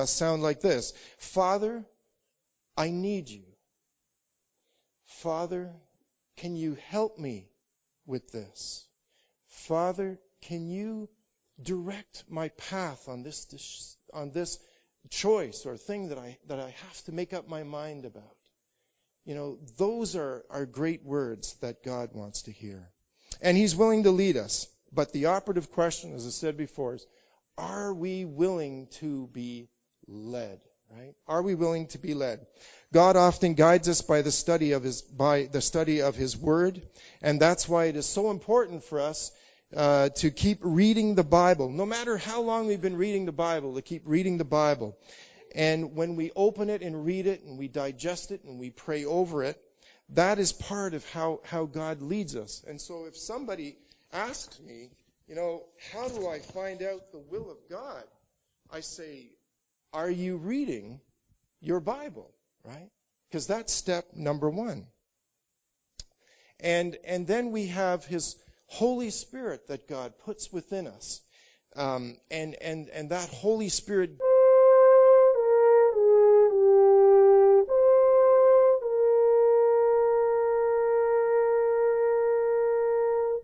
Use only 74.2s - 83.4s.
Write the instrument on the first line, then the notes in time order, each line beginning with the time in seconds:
horn
74.20 C5
75.34 A#4
75.93 G#4
76.50 G4
77.68 C5
78.81 A#4